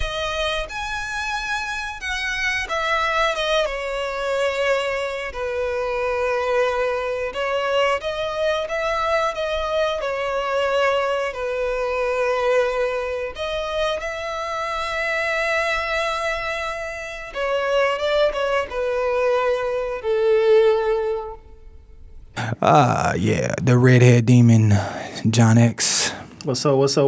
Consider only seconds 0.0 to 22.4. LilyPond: \new Staff \with { instrumentName = "violin" } { \time 4/4 \tempo 4 = 90 dis''4 gis''2 fis''4 | e''4 dis''8 cis''2~ cis''8 | b'2. cis''4 | dis''4 e''4 dis''4 cis''4~ |
cis''4 b'2. | dis''4 e''2.~ | e''2 cis''4 d''8 cis''8 | b'2 a'2 | }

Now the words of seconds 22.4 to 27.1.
Uh yeah, the redhead demon, John X. What's up? What's up?